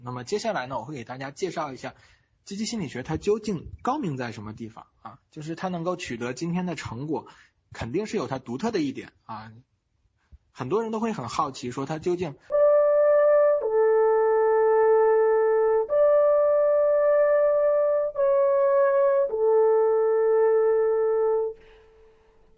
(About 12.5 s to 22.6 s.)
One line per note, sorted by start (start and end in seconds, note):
12.50 13.61 D5
13.61 15.88 A4
15.89 18.15 D5
18.15 19.28 C#5
19.29 21.56 A4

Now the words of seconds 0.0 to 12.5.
那么接下来呢，我会给大家介绍一下积极心理学它究竟高明在什么地方啊？就是它能够取得今天的成果，肯定是有它独特的一点啊。很多人都会很好奇，说它究竟